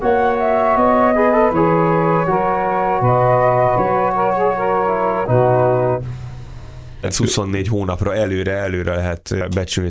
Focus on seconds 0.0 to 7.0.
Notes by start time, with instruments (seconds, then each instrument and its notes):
0.00 tuba A#3, trombone F#4, saxophone C#5, flute F#5
0.39 flute E5
0.76 tuba B3, flute D#5
1.14 trombone G#4, saxophone B4
1.32 trombone A4
1.51 tuba E3, trombone G#4, flute C#5
2.26 tuba F#3, trombone F#4, saxophone A#4
3.00 tuba B2, saxophone B4, flute D#5
3.77 tuba F#3, flute C#5
4.15 saxophone A#4
4.35 saxophone G#4
4.57 saxophone A#4
4.87 trombone E4
5.26 tuba B2, trombone D#4, saxophone F#4, flute B4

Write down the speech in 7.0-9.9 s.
9-24 hónapra előre előre lehet becsülni.